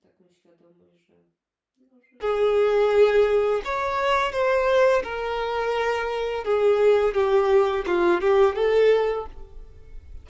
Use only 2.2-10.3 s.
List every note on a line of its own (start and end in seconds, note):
2.20 3.61 G#4
3.64 4.32 C#5
4.32 5.02 C5
5.03 6.44 A#4
6.44 7.14 G#4
7.14 7.84 G4
7.86 8.20 F4
8.20 8.55 G4
8.55 9.26 A4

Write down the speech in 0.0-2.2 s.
taką świadomość, że no, że,